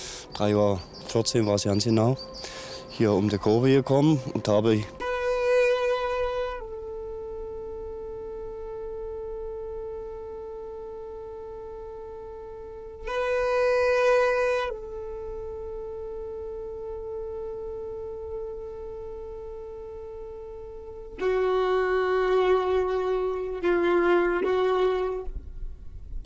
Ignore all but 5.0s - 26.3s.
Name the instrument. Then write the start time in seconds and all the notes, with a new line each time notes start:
violin
5.00 B4
6.60 A4
13.07 B4
14.69 A4
21.20 F#4
23.61 F4
24.43 F#4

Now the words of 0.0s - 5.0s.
3.14 Uhr war es ganz genau, hier um die Kurve gekommen und habe